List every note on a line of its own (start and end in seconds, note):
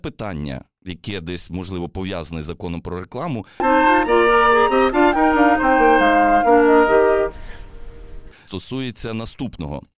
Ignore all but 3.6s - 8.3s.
3.60 3.83 C4
3.60 4.06 D#4
3.60 4.05 C5
3.60 4.03 A5
3.85 4.05 F4
4.03 4.69 A#3
4.03 4.27 F4
4.03 4.70 D5
4.03 4.90 A#5
4.27 4.48 A#4
4.51 4.70 G#4
4.69 4.90 C4
4.69 4.91 G4
4.69 4.92 D#5
4.91 5.14 D4
4.91 5.13 F4
4.91 5.14 F5
4.91 5.12 A5
5.12 6.45 D#4
5.12 5.34 D#4
5.12 5.58 A#4
5.12 5.33 G5
5.34 5.55 D4
5.34 5.58 F5
5.58 5.78 C4
5.58 6.45 C5
5.58 5.99 G5
5.78 5.99 A#3
5.99 6.42 G#3
5.99 6.64 F5
6.44 6.87 A#3
6.44 6.87 D4
6.44 7.32 A#4
6.65 7.30 D#5
6.87 7.30 D#3
6.87 7.30 G4